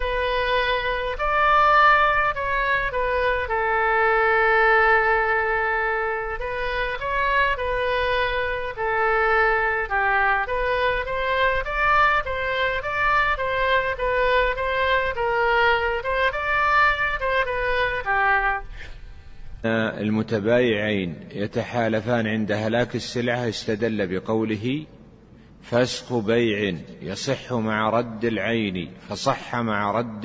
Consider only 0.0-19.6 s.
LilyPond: \new Staff \with { instrumentName = "oboe" } { \time 4/4 \tempo 4 = 103 b'2 d''2 | cis''4 b'4 a'2~ | a'2. b'4 | cis''4 b'2 a'4~ |
a'4 g'4 b'4 c''4 | d''4 c''4 d''4 c''4 | b'4 c''4 ais'4. c''8 | d''4. c''8 b'4 g'4 | }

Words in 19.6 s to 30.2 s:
المتبايعين يتحالفان عند هلاك السلعة استدل بقوله فسخ بيع يصح مع رد العين فصح مع رد